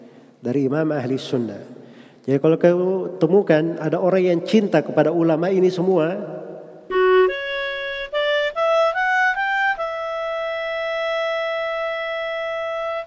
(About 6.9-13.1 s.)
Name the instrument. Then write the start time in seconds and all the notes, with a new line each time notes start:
clarinet
6.90 F#4
7.28 C#5
8.11 D5
8.54 E5
8.94 F#5
9.35 G5
9.76 E5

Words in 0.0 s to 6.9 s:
dari imam ahli sunnah jadi kalau kamu temukan ada orang yang cinta kepada ulama ini semua